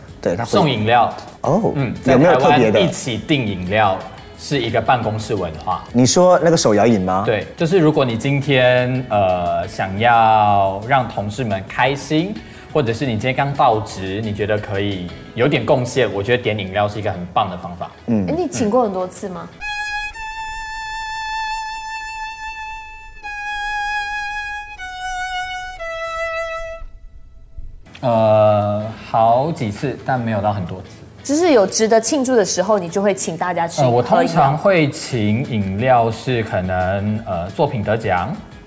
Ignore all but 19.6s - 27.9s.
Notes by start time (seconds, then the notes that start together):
19.60 G#5
20.13 A5
23.22 G#5
24.77 F#5
25.78 E5